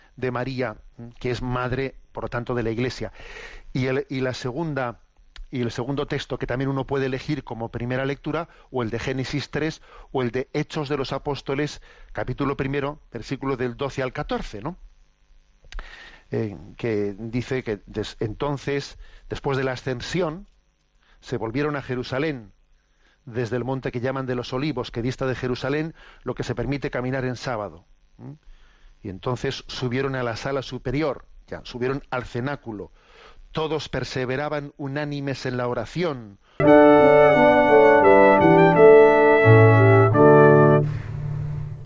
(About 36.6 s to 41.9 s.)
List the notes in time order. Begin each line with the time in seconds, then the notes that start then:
36.60 D4 A4 D5
36.67 F#5
37.01 C#4
37.34 B3 D4
37.67 A3 C#5
38.01 G3 B4 E5
38.38 E3 G4 F#5
38.57 G5
38.74 A3 A4 E5
39.40 A2 C#4
39.76 G4
40.11 D3 A3 F#4 D5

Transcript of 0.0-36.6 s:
de María, ¿eh? que es madre, por lo tanto, de la Iglesia. Y, el, y la segunda y el segundo texto que también uno puede elegir como primera lectura, o el de Génesis 3, o el de Hechos de los Apóstoles, capítulo primero, versículo del 12 al 14, ¿no? Eh, que dice que entonces, después de la ascensión, se volvieron a Jerusalén desde el monte que llaman de los olivos, que dista de Jerusalén, lo que se permite caminar en sábado. Y entonces subieron a la sala superior, ya, subieron al cenáculo. Todos perseveraban unánimes en la oración,